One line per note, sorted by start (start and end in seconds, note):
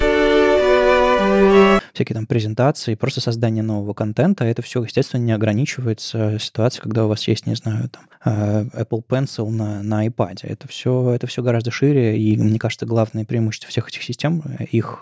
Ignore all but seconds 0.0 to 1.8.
0.00 0.58 D4
0.00 1.17 F#4
0.00 0.58 A4
0.00 1.50 D5
0.58 1.18 B3
0.58 1.49 B4
1.17 1.78 G3
1.17 1.77 G4
1.49 1.79 C#5
1.49 1.79 E5